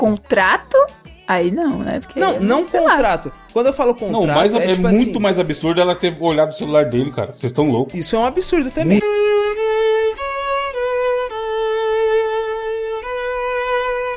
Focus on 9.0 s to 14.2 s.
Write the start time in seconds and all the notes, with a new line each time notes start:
9.00 G#4
9.56 A4
10.17 C#5
10.73 B4
11.29 A4
13.02 B4